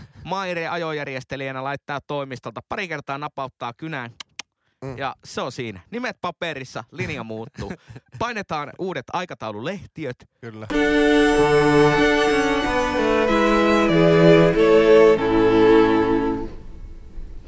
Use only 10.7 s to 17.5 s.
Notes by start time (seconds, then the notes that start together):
10.70 D4 A4 F#5
11.37 D3
11.98 D4
12.30 C#4
12.64 B3 B4
12.97 A3
13.27 G#3 E4 E5
13.88 E3 G#4 D5
14.55 A3 A4 C#5
15.14 A2 C#4 E4 A4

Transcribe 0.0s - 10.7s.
Maire ajojärjestelijänä laittaa toimistolta pari kertaa napauttaa kynään Mm. Ja se on siinä. Nimet paperissa, linja muuttuu. Painetaan uudet aikataululehtiöt. Kyllä.